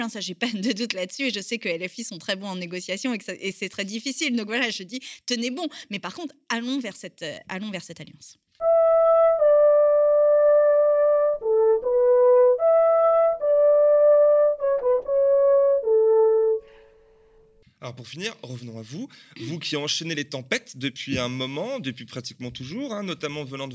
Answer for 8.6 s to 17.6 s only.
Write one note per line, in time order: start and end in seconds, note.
8.60 9.39 E5
9.39 11.39 D5
11.41 11.81 A4
11.82 12.58 B4
12.58 13.38 E5
13.40 14.59 D5
14.59 14.79 C#5
14.81 15.01 B4
15.05 15.83 C#5
15.83 16.63 A4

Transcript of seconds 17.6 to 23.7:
Alors pour finir, revenons à vous, vous qui enchaînez les tempêtes depuis un moment, depuis pratiquement toujours, hein, notamment venant de